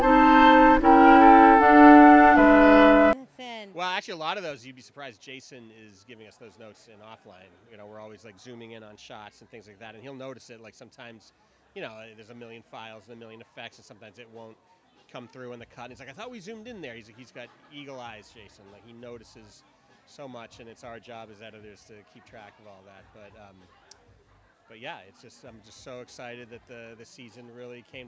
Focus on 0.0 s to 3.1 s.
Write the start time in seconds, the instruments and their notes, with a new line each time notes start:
0.00 bassoon C4, clarinet D#4, oboe C5, flute A5
0.80 bassoon C#4, clarinet E4, oboe A#4, flute G5
1.19 oboe A4
1.59 clarinet D4, bassoon D4, flute F#5
2.36 bassoon G#3, oboe B4, flute E5